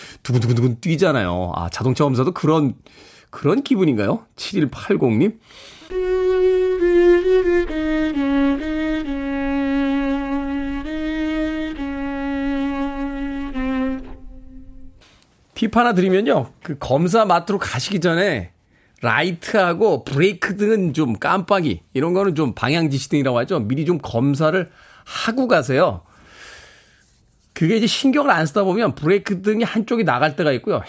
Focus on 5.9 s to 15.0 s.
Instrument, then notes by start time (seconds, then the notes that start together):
viola
5.90 F#4
6.79 F4
7.22 F#4
7.43 F4
7.69 D#4
8.13 C#4
8.59 D#4
9.04 C#4
10.84 D#4
11.76 C#4
13.52 C4